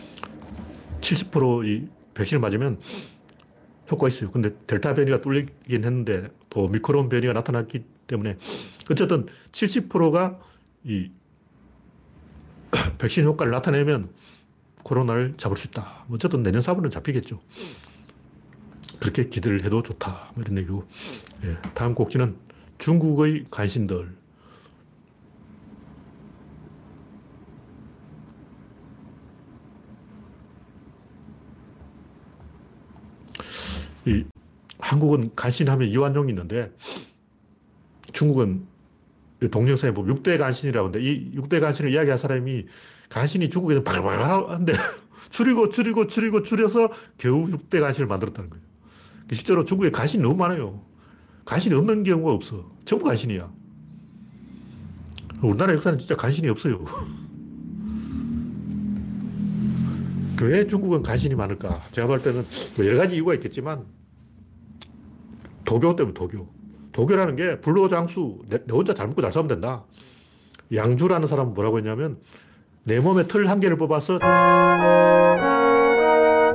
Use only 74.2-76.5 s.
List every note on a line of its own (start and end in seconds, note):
74.20 75.39 F3
74.20 74.79 F4
74.20 74.76 C#5
74.20 75.36 G#5
74.79 75.38 D#4
74.79 75.37 C5
75.36 76.54 A#3
75.36 75.97 C#4
75.36 76.54 A#4
75.36 76.54 F#5
75.97 76.54 D#4